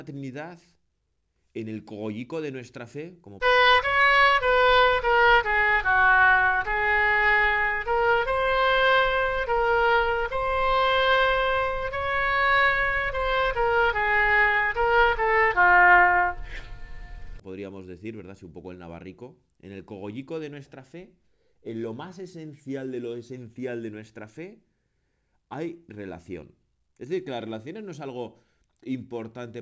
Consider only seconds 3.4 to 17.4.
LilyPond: \new Staff \with { instrumentName = "oboe" } { \time 4/4 \tempo 4 = 148 b'4 cis''4. b'4. | ais'4 gis'4 fis'2 | gis'2. ais'4 | c''2. ais'4~ |
ais'4 c''2.~ | c''4 cis''2. | c''4 ais'4 gis'2 | ais'4 a'4 f'2 | }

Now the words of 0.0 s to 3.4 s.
Trinidad, en el cogollico de nuestra fe, como